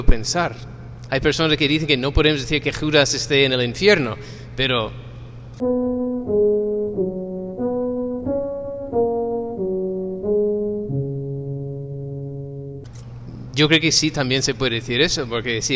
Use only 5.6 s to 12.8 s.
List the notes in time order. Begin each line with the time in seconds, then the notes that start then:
5.60 B3
6.27 G#3
6.95 F#3
7.58 B3
8.25 C#4
8.92 A#3
9.57 F#3
10.22 G#3
10.88 C#3